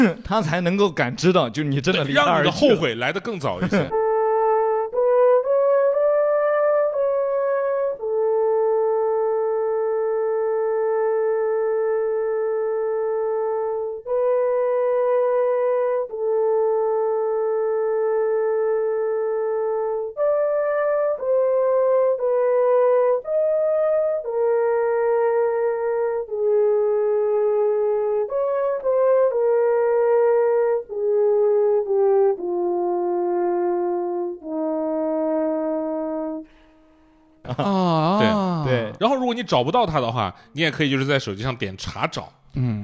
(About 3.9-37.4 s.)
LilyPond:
\new Staff \with { instrumentName = "horn" } { \time 4/4 \tempo 4 = 59 a'4 b'8 cis''8 d''4 cis''4 | a'1~ | a'2 b'2 | a'1 |
d''4 c''4 b'4 dis''4 | ais'2 gis'2 | cis''8 c''8 ais'4. gis'4 g'8 | f'2 dis'2 | }